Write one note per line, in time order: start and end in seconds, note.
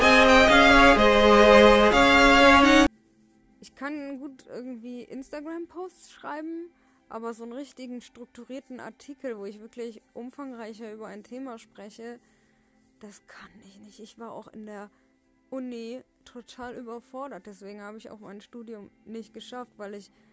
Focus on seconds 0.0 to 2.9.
0.00 0.48 C4
0.00 2.40 G#4
0.00 0.70 D#5
0.00 0.24 G#5
0.28 0.49 G5
0.48 0.95 C#4
0.48 0.97 F5
0.70 0.95 C#5
0.95 1.91 G#3
0.95 1.92 C5
0.95 1.91 D#5
1.91 2.87 C#4
1.91 2.87 C#5
1.91 2.63 F5
2.42 2.63 C#4
2.63 2.87 D#4
2.63 2.87 F#5